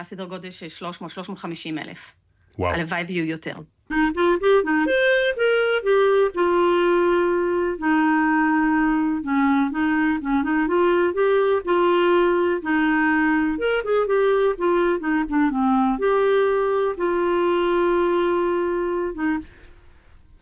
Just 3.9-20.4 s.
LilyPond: \new Staff \with { instrumentName = "clarinet" } { \time 4/4 \tempo 4 = 124 dis'8 f'8 g'8 dis'8 c''4 ais'4 | g'4 f'2. | dis'2. cis'4 | dis'4 cis'8 dis'8 f'4 g'4 |
f'2 dis'2 | ais'8 gis'8 g'4 f'4 dis'8 d'8 | c'4 g'2 f'4~ | f'2.~ f'8 dis'8 | }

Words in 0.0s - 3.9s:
סדר גודל של 300-350 אלף. וואו. הלוואי ויהיו יותר.